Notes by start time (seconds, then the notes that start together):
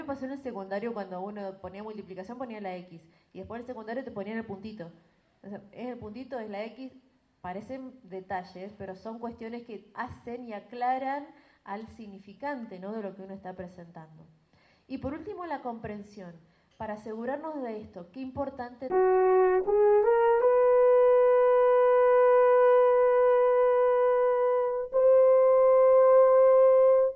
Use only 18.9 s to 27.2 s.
18.90 F#4
19.66 G#4
20.03 A#4
20.40 B4
24.92 C5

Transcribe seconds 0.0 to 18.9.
pasó en el secundario cuando uno ponía multiplicación, ponía la X, y después en el secundario te ponían el puntito. Sea, es el puntito, es la X, parecen detalles, pero son cuestiones que hacen y aclaran al significante ¿no? de lo que uno está presentando. Y por último, la comprensión. Para asegurarnos de esto, qué importante